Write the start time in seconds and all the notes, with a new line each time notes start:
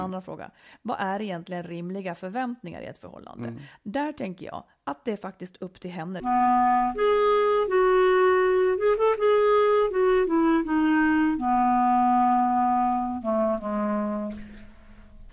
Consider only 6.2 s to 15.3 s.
6.20 B3
6.94 G#4
7.67 F#4
8.77 G#4
8.97 A4
9.17 G#4
9.90 F#4
10.26 E4
10.63 D#4
11.37 B3
13.22 A3
13.58 G#3